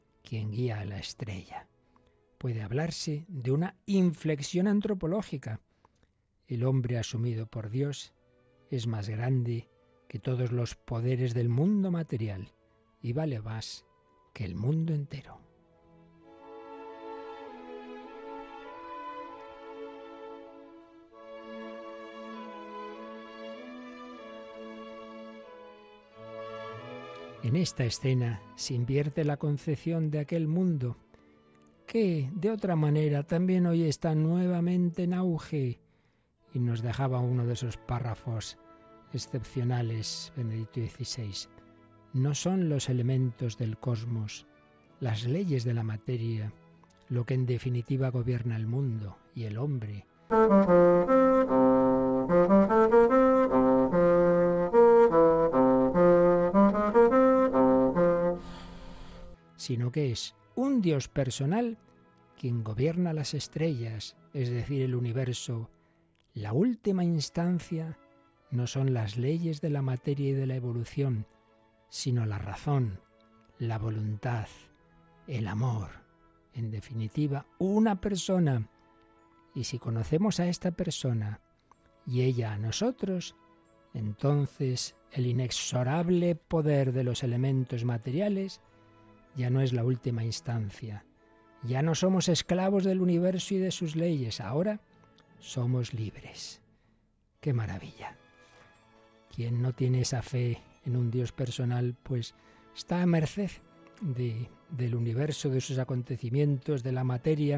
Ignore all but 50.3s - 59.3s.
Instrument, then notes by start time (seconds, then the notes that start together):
bassoon
50.30 A3
50.48 G3
50.66 F3
51.06 C4
51.47 C3
52.28 F3
52.47 G3
52.68 A3
52.90 A#3
53.08 C4
53.49 C3
53.91 F3
54.71 A#3
55.09 E3
55.51 C3
55.93 F3
56.52 G3
56.72 G#3
56.93 A#3
57.10 C4
57.52 C3
57.94 F3